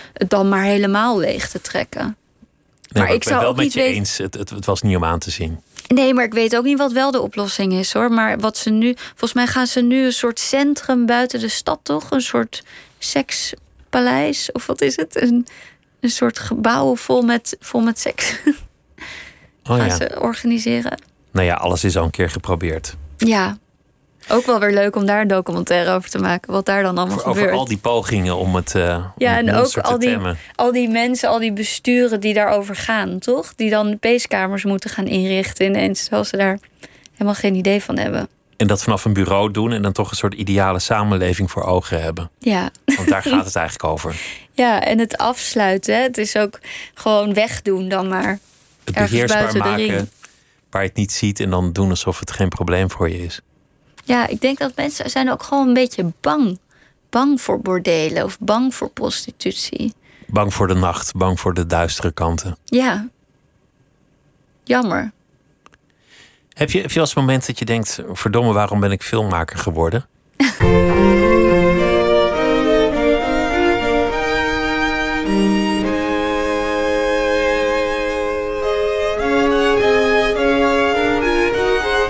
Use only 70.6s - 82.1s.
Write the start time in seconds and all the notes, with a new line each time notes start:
70.60 F3 F4 A4 C5
70.88 G3 A#4
71.16 A3 C5
71.49 F3
71.77 A#3 D5
72.06 A#4
72.34 C4 D#4 D#5
72.63 A4
72.90 A#3 D4 A#4 F5
73.20 C4 D#4
73.49 D4 F4
73.78 A#3 D4
74.09 D#4 G5
75.24 G3 A#5
75.82 G#3 C5 G#5
78.61 G#4 D#5
79.19 C#4 C#5 F5
79.51 F#5
79.76 C4 D#5 G#5
80.34 C#4 C#5 F5
80.91 D4 A#4
81.21 F4 G#5
81.53 D#4 F#4 F#5
81.80 G#4 C5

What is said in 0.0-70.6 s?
het dan maar helemaal leeg te trekken. Nee, maar, ik zou wel met je eens. Het, het, het, was niet om aan te zien. Nee, maar ik weet ook niet wat wel de oplossing is hoor. Maar wat ze nu. Volgens mij gaan ze nu een soort centrum buiten de stad, toch? Een soort sekspaleis. Of wat is het? Een, een soort gebouw vol met, vol met seks. Oh gaan ja. ze organiseren. Nou ja, alles is al een keer geprobeerd. Ja. Ook wel weer leuk om daar een documentaire over te maken. Wat daar dan allemaal Over, over gebeurt. al die pogingen om het. om Ja, en ook al die, temmen. al die mensen, al die besturen die daarover gaan, toch? Die dan peeskamers moeten gaan inrichten ineens. Terwijl ze daar helemaal geen idee van hebben. En dat vanaf een bureau doen en dan toch een soort ideale samenleving voor ogen hebben. Ja. Want daar gaat het eigenlijk over. Ja, en het afsluiten. Hè? Het is ook gewoon wegdoen dan maar. Het beheersbaar maken waar je het niet ziet en dan doen alsof het geen probleem voor je is. Ja, ik denk dat mensen zijn ook gewoon een beetje bang. Bang voor bordelen of bang voor prostitutie. Bang voor de nacht, bang voor de duistere kanten. Ja. Jammer. Heb je, heb je een moment dat je denkt: verdomme, waarom ben ik filmmaker geworden?